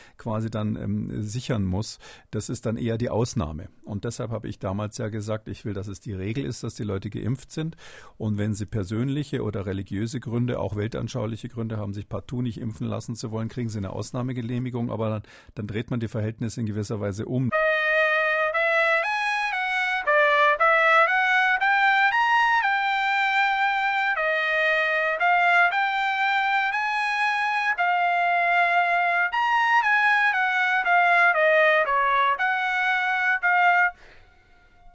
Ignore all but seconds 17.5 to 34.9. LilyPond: \new Staff \with { instrumentName = "trumpet" } { \time 4/4 \tempo 4 = 117 dis''2 e''4 gis''4 | fis''4 d''4 e''4 fis''4 | g''4 ais''4 g''2~ | g''4 dis''2 f''4 |
g''2 gis''2 | f''2. ais''4 | gis''4 fis''4 f''4 dis''4 | cis''4 fis''2 f''4 | }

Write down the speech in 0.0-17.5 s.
quasi dann ähm, sichern muss. Das ist dann eher die Ausnahme. Und deshalb habe ich damals ja gesagt, ich will, dass es die Regel ist, dass die Leute geimpft sind. Und wenn sie persönliche oder religiöse Gründe, auch weltanschauliche Gründe haben, sich partout nicht impfen lassen zu wollen, kriegen sie eine Ausnahmegenehmigung Beschäftigung, aber dann, dann dreht man die Verhältnisse in gewisser Weise um.